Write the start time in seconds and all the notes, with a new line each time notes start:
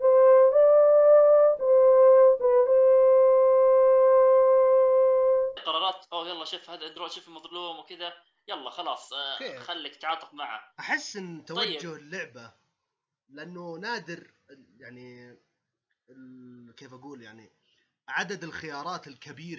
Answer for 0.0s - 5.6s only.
0.00 C5
0.52 D5
1.59 C5
2.40 B4
2.66 C5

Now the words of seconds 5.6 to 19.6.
قرارات oh يلا شوف هذا android شوف المظلوم وكذا. يلا خلاص آه،. خليك تعاطف معه. أحس إن توجه طيب. اللعبة لأنه نادر يعني كيف أقول يعني عدد الخيارات الكبير